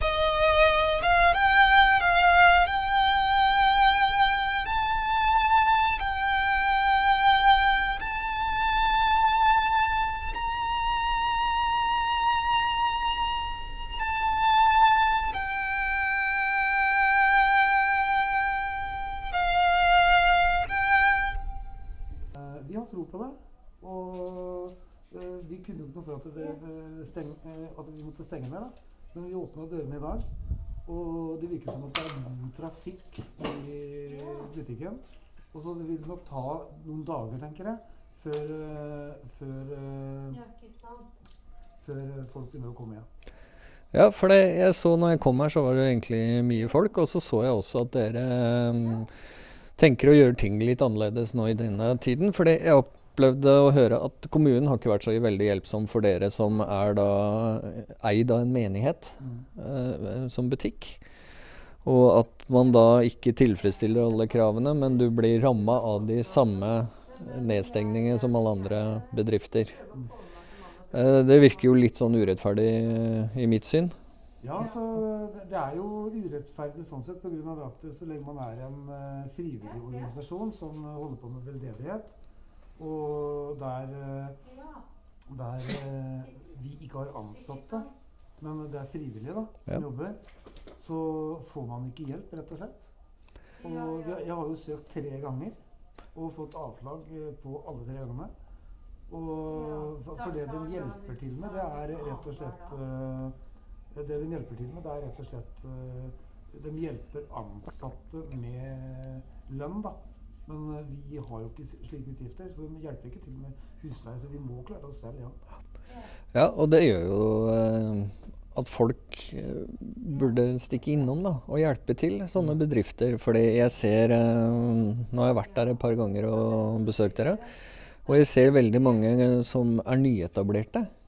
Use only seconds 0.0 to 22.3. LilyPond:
\new Staff \with { instrumentName = "violin" } { \time 4/4 \tempo 4 = 90 dis''4. f''8 g''4 f''4 | g''2. a''4~ | a''4 g''2. | a''2.~ a''8 ais''8~ |
ais''1~ | ais''4 a''2 g''4~ | g''1~ | g''4 f''2 g''4 | }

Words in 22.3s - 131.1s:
vi har tro på det. Og vi kunne jo ikke noe for at, det, det steng, eh, at, vi måtte stenge ned. da. Men vi åpna dørene i dag, og det virker som at det er god trafikk i butikken. Og så vil det nok ta noen dager, tenker jeg, før, eh, før, før folk begynner å komme igjen. Ja, for det jeg så når jeg kom her, så var det egentlig mye folk. Og så så jeg også at dere um, tenker å gjøre ting litt annerledes nå i denne tiden. For jeg opplevde å høre at kommunen har ikke vært så veldig hjelpsom for dere som er da eid av en menighet mm. uh, som butikk. Og at man da ikke tilfredsstiller alle kravene, men du blir ramma av de samme nedstengningene som alle andre bedrifter. Uh, det virker jo litt sånn urettferdig uh, i mitt syn. Ja, så Det er jo urettferdig sånn sett pga. at så lenge man er en frivillig organisasjon som holder på med veldedighet, og der, eh, der eh, vi ikke har ansatte, men det er frivillige da, som ja. jobber, så får man ikke hjelp, rett og slett. Og jeg har jo søkt tre ganger og fått avslag eh, på alle tre gangene. Og for det de hjelper til med, det er rett og slett Det de hjelper til med, det er rett og slett De hjelper ansatte med lønn, da. Men eh, vi har jo ikke slike utgifter, så det hjelper ikke til med husleie. Så vi må klare oss selv, ja. Ja, og det gjør jo eh, at folk eh, burde stikke innom da, og hjelpe til sånne mm. bedrifter. Fordi jeg ser Nå har jeg vært der et par ganger og besøkt dere. Og jeg ser veldig mange som er nyetablerte.